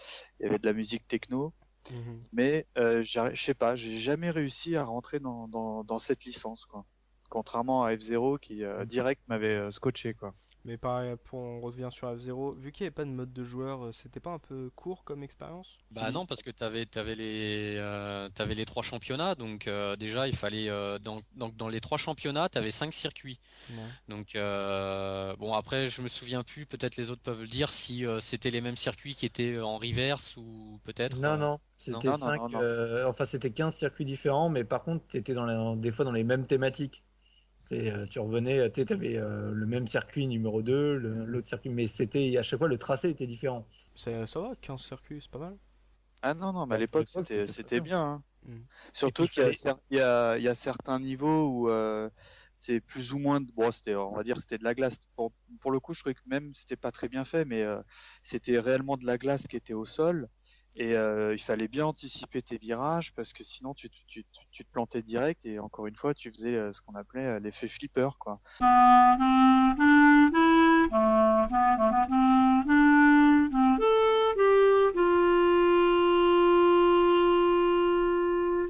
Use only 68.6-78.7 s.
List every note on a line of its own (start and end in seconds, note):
68.60 69.17 B3
69.17 69.75 C4
69.76 70.31 D4
70.31 70.89 E4
70.90 71.47 A3
71.50 71.77 B3
71.77 71.90 A3
71.90 72.05 B3
72.08 72.65 C4
72.65 73.49 D4
73.49 73.78 C4
73.78 74.35 A4
74.35 74.93 G4
74.94 78.69 F4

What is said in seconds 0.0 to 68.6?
Il y avait de la musique techno, mhm. mais euh, je sais pas, j'ai jamais réussi à rentrer dans, dans, dans cette licence quoi. Contrairement à F0 qui euh, mhm. direct m'avait euh, scotché quoi. Mais pareil, pour, on revient sur F0, vu qu'il n'y avait pas de mode de joueur, euh, c'était pas un peu court comme expérience? Bah non, parce que t'avais avais les euh, avais les trois championnats, donc euh, déjà il fallait euh, dans, donc dans les trois championnats t'avais cinq circuits. Donc euh, bon après je me souviens plus, peut-être les autres peuvent le dire si c'était les mêmes circuits qui étaient en reverse ou peut-être. Non non, c'était cinq, enfin c'était 15 circuits différents, mais par contre t'étais dans les, des fois dans les mêmes thématiques. Euh, tu revenais, tu avais euh, le même circuit numéro 2, l'autre circuit, mais c'était à chaque fois le tracé était différent. Ça va, 15 circuits, c'est pas mal. Ah non, non, mais à l'époque c'était bien. Hein. Mm. Surtout qu'il y, y, a certains niveaux où euh, c'est plus ou moins, bon, c'était, on va dire, c'était de la glace. Pour, pour, le coup, je trouvais que même c'était pas très bien fait, mais c'était réellement de la glace qui était au sol et euh, il fallait bien anticiper tes virages parce que sinon tu, tu, tu, te plantais direct et encore une fois tu faisais euh, ce qu'on appelait euh, l'effet flipper quoi.